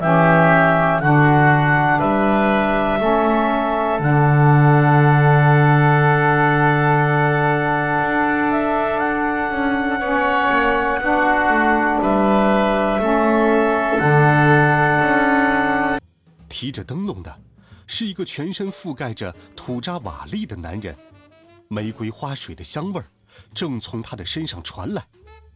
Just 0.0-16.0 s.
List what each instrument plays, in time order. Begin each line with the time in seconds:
0.00 double bass E3, saxophone C#4, oboe G4, clarinet E5
1.00 double bass D3, saxophone D4, oboe F#4, clarinet F#5
1.98 double bass G3, oboe B4, clarinet E5
2.99 double bass A3, saxophone C#4, oboe A4
3.99 double bass D3, saxophone D4, clarinet F#5
8.01 double bass D4
8.51 clarinet E5
8.98 clarinet F#5
9.50 double bass C#4
9.99 double bass B3, saxophone C#4, oboe C#5
10.50 double bass A#3
11.00 double bass B3, saxophone D4, oboe F#4
11.48 double bass A3
12.01 double bass G3, oboe B4, clarinet E5
12.99 double bass A3, saxophone C#4, oboe A4
13.97 double bass D3, saxophone D4, clarinet F#5
15.01 double bass C#4